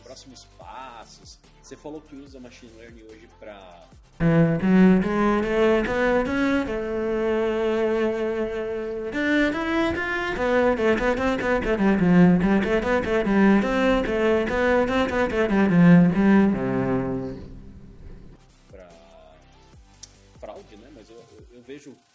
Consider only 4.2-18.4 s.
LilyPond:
\new Staff \with { instrumentName = "cello" } { \time 4/4 \tempo 4 = 146 e4 fis4 gis4 a4 | b4 cis'4 a2~ | a1 | d'4 e'4 f'4 b4 |
a8 b8 c'8 b8 a8 g8 f4 | g8 a8 b8 a8 g4 c'4 | a4 b4 c'8 b8 a8 g8 | f4 g4 c2 | }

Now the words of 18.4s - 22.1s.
para fraude, né? Mas eu, eu, eu, vejo